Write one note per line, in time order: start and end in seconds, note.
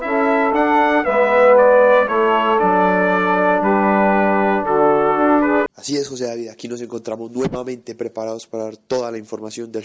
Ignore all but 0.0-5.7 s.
0.00 0.52 C#4
0.00 0.51 E4
0.00 1.04 A4
0.00 0.52 E5
0.52 1.04 D4
0.52 1.04 F#5
1.04 2.08 G#3
1.04 2.06 B3
1.04 2.07 B4
1.04 1.55 E5
1.57 2.07 D5
2.07 2.59 A3
2.07 2.58 E4
2.07 3.60 A4
2.07 2.59 C#5
2.58 3.61 F#3
2.58 5.66 D4
2.58 3.62 D5
3.60 4.62 G3
3.60 4.62 G4
3.60 4.65 B4
4.62 5.14 D3
4.62 5.40 F#4
4.62 5.41 A4
5.16 5.66 D4
5.41 5.66 G#4
5.41 5.66 B4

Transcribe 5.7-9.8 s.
Así es, José David, aquí nos encontramos nuevamente preparados para dar toda la información del